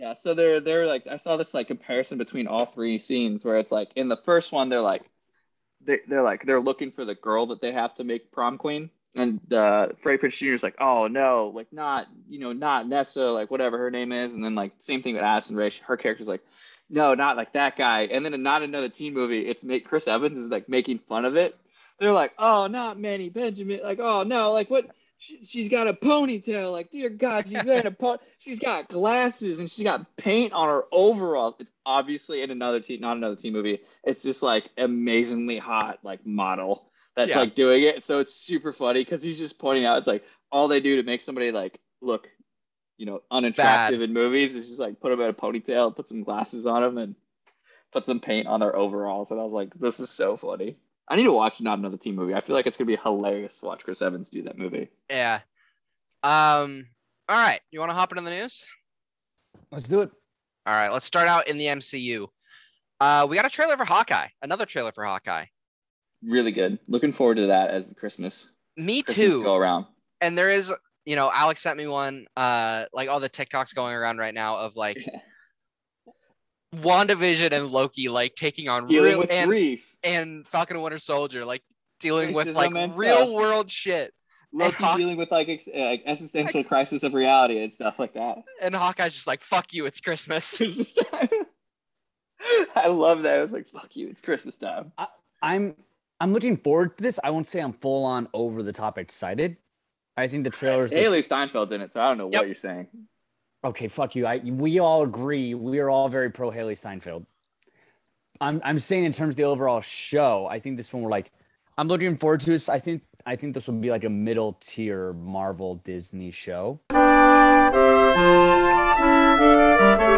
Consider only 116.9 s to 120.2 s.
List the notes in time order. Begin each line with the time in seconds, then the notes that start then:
116.90 B3 D4 D5 G5
117.71 C4 G4 C5 E5
118.13 F3 F4 A5
118.55 F4
118.76 D5
118.95 C#4 E4 E5
119.36 D4 A4 F5
119.57 D5
119.75 G3 A#4 E5
119.97 A3 A4 C#5
120.07 G4